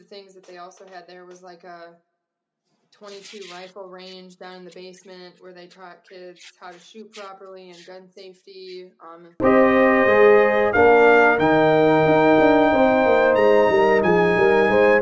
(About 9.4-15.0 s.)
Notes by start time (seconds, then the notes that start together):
9.40 C4 G4 C5 D#5
10.05 G#3 G#4
10.72 A#3 D4 A#4 F5
11.38 D#3 D#4 G5
12.05 D#4
12.39 D4
12.72 C4 C5
13.05 A#3
13.35 G#3 A#5
13.69 G3 A#4
14.02 F3 G#4 G#5
14.36 G3 A#4
14.68 G#3 C5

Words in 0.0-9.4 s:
things that they also had there was like a 22 rifle range down in the basement where they taught kids how to shoot properly and gun safety. Um,